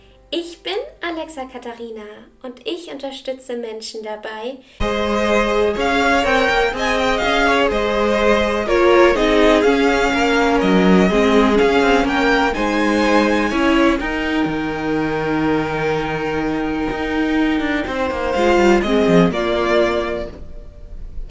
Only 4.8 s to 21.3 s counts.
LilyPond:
<<
  \new Staff \with { instrumentName = "violin" } { \time 4/4 \tempo 4 = 124 dis''2 f''4 g''4 | gis''8 g''8 f''4 dis''2 | cis''4 dis''4 f''2 | dis''2 f''4 g''4 |
gis''2. g''4~ | g''1~ | g''1 | f''4 dis''4 d''2 | }
  \new Staff \with { instrumentName = "violin" } { \time 4/4 c''2 cis''2 | dis''4. cis''8 c''2 | ais'4 gis'2 ais'4~ | ais'4 gis'2 ais'4 |
c''2 cis''4 ais'4~ | ais'1~ | ais'2. c''4~ | c''4 gis'4 f'2 | }
  \new Staff \with { instrumentName = "viola" } { \time 4/4 gis'2. ais'4 | gis'1 | f'4 dis'4 cis'2~ | cis'4 c'4 cis'2 |
dis'2 e'4 dis'4~ | dis'1~ | dis'1 | f'4 c'4 ais2 | }
  \new Staff \with { instrumentName = "cello" } { \time 4/4 gis2 cis'4 c'8 ais8 | c'4 cis'4 gis2 | ais4 c'4 cis'4 ais4 | fis4 gis4 cis'8 c'8 ais4 |
gis2 cis'4 dis'4 | dis1~ | dis4 dis'4. d'8 c'8 ais8 | gis8 g8 gis8 f8 ais2 | }
>>